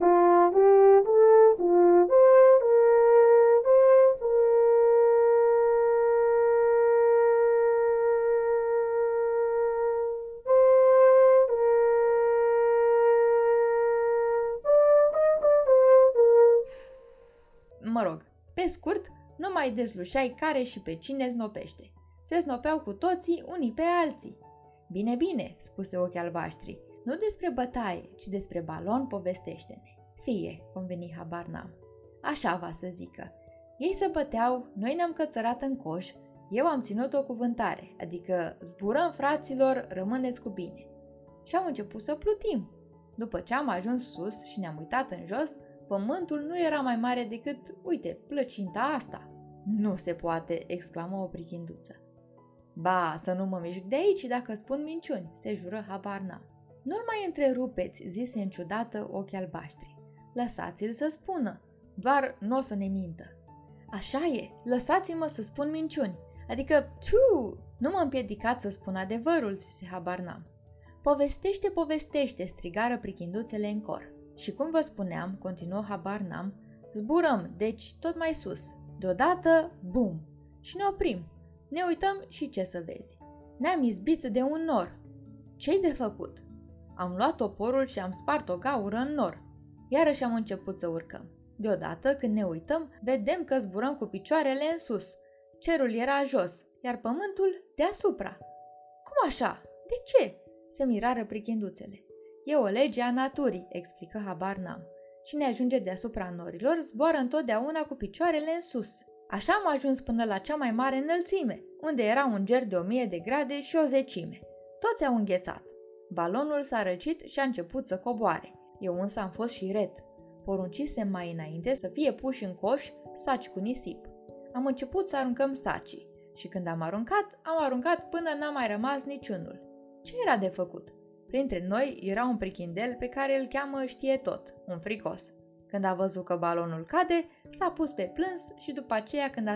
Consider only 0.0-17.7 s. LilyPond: \new Staff \with { instrumentName = "horn" } { \time 4/4 \tempo 4 = 115 f'4 g'4 a'4 f'4 | c''4 ais'2 c''4 | ais'1~ | ais'1~ |
ais'1 | c''2 ais'2~ | ais'1 | d''4 dis''8 d''8 c''4 ais'4 | }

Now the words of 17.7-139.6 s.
Mă rog, pe scurt, nu mai dezlușeai care și pe cine znopește. Se snopeau cu toții unii pe alții. Bine, bine, spuse ochii albaștri. Nu despre bătaie, ci despre balon povestește-ne. Fie, conveni habar n-am. Așa va să zică. Ei se băteau, noi ne-am cățărat în coș, eu am ținut o cuvântare, adică zburăm fraților, rămâneți cu bine. Și am început să plutim. După ce am ajuns sus și ne-am uitat în jos, pământul nu era mai mare decât, uite, plăcinta asta. Nu se poate, exclamă o prichinduță. Ba, să nu mă mișc de aici dacă spun minciuni, se jură habar n-am. Nu-l mai întrerupeți, zise în ciudată ochii albaștri. Lăsați-l să spună, doar nu o să ne mintă. Așa e, lăsați-mă să spun minciuni, adică, tu, nu mă împiedicați să spun adevărul, zise habar n-am. Povestește, povestește, strigară prichinduțele în cor. Și cum vă spuneam, continuă habar n-am, zburăm, deci tot mai sus. Deodată, bum! Și ne oprim. Ne uităm și ce să vezi. Ne-am izbit de un nor. Ce-i de făcut? Am luat toporul și am spart o gaură în nor. Iarăși am început să urcăm. Deodată, când ne uităm, vedem că zburăm cu picioarele în sus. Cerul era jos, iar pământul deasupra. Cum așa? De ce? Se mirară prichinduțele. E o lege a naturii, explică habar n-am. Cine ajunge deasupra norilor zboară întotdeauna cu picioarele în sus. Așa am ajuns până la cea mai mare înălțime, unde era un ger de o mie de grade și o zecime. Toți au înghețat. Balonul s-a răcit și a început să coboare. Eu însă am fost și ret. Poruncisem mai înainte să fie puși în coș saci cu nisip. Am început să aruncăm sacii și când am aruncat, am aruncat până n-a mai rămas niciunul. Ce era de făcut? Printre noi era un prichindel pe care îl cheamă știe tot, un fricos. Când a văzut că balonul cade, s-a pus pe plâns și după aceea când a